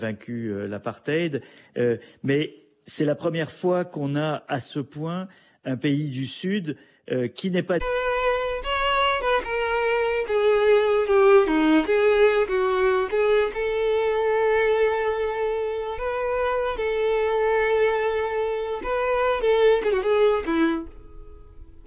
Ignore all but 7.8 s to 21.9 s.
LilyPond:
\new Staff \with { instrumentName = "violin" } { \time 4/4 \tempo 4 = 147 b'2 cis''4. b'8 | ais'2 gis'2 | g'4 dis'4 gis'4. fis'8~ | fis'4 gis'4 a'2~ |
a'1 | b'2 a'2~ | a'2. b'4~ | b'8 a'4 gis'16 fis'16 gis'4 e'4 | }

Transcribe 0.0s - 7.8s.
vaincu l'apartheid, mais c'est la première fois qu'on a à ce point un pays du Sud euh, qui n'est pas